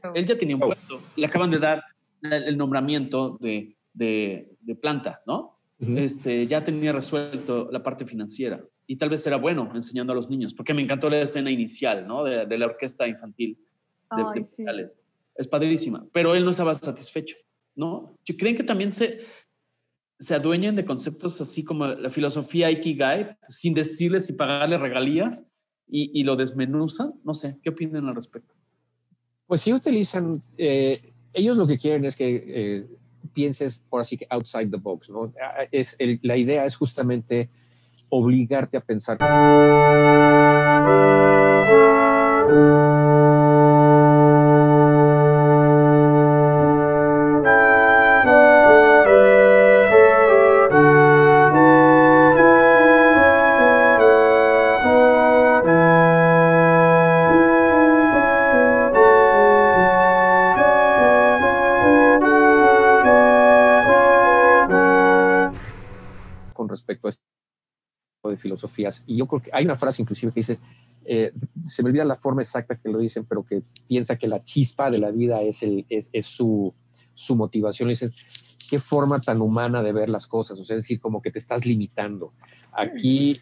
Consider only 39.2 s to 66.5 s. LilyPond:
<<
  \new Staff \with { instrumentName = "trumpet" } { \time 4/4 \tempo 4 = 73 fis''2 e''2 | fis''1~ | fis''2 g''4 fis''4 | e''2 fis''4 a''4 |
gis''2 fis''2 | gis''1 | a''2 gis''2 | fis''4 gis''2 fis''4 | }
  \new Staff \with { instrumentName = "horn" } { \time 4/4 a'2 b'4 a'4~ | a'1~ | a'2. d''4~ | d''4 cis''4 a'4 b'4~ |
b'4 cis''2 b'4~ | b'2. cis''4~ | cis''2 d''4 cis''8 b'8 | a'4 d''4 cis''8 b'8 ais'4 | }
  \new Staff \with { instrumentName = "trombone" } { \time 4/4 d'2. cis'4 | d'1~ | d'2 e'4 d'4 | b'4 a'8 g'8 fis'2 |
e'2. dis'4 | e'1 | fis'2. f'4 | fis'2 f'4 cis'4 | }
  \new Staff \with { instrumentName = "tuba" } { \time 4/4 d2 g4 a4 | d1~ | d4 d'4 cis'4 b8 a8 | g4 a4 d4 dis'4 |
e'8 dis'8 cis'8 b8 a4 b4 | e2 e'8 dis'8 cis'8 b8 | a8 gis8 fis4 cis'8 b8 cis'8 d'8~ | d'8 cis'8 b4 cis'4 fis4 | }
>>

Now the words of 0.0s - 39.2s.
él ya tenía un puesto. Le acaban de dar el nombramiento de de, planta, ¿no? este, ya tenía resuelto la parte financiera y tal vez era bueno enseñando a los niños, porque me encantó la escena inicial, ¿no? De, la orquesta infantil de, Es padrísima, pero él no estaba satisfecho, ¿no? ¿Creen que también se, se adueñan de conceptos así como la filosofía Ikigai, sin decirles y pagarle regalías y, lo desmenuzan? No sé, ¿qué opinan al respecto? Pues sí utilizan, eh, ellos lo que quieren es que eh, pienses por así que outside the box, ¿no? Es la idea es justamente obligarte a pensar